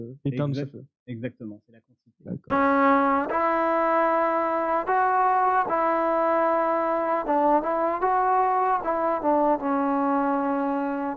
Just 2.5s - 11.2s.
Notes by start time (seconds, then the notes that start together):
2.50 C#4
3.30 E4
4.86 F#4
5.68 E4
7.26 D4
7.62 E4
8.01 F#4
8.83 E4
9.21 D4
9.59 C#4